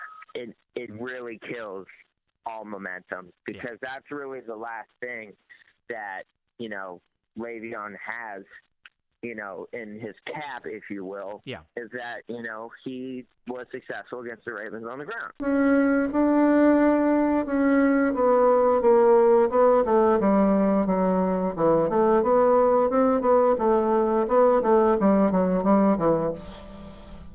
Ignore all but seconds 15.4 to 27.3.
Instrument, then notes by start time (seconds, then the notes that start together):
bassoon
15.40 C#4
16.12 D4
17.45 C#4
18.14 B3
18.81 A#3
19.49 B3
19.84 A3
20.19 G3
20.86 F#3
21.55 E3
21.89 A3
22.22 B3
22.89 C4
23.21 B3
23.58 A3
24.27 B3
24.62 A3
25.00 G3
25.31 F#3
25.63 G3
25.97 E3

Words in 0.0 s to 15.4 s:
it it really kills all momentum because that's really the last thing that you know Le'Veon has, you know, in his cap, if you will, Yeah. is that you know he was successful against the Ravens on the ground.